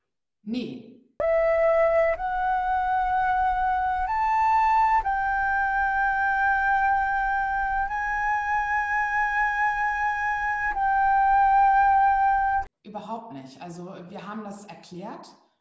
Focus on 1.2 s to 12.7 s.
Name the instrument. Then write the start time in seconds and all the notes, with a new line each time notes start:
flute
1.20 E5
2.16 F#5
4.07 A5
5.03 G5
7.88 G#5
10.74 G5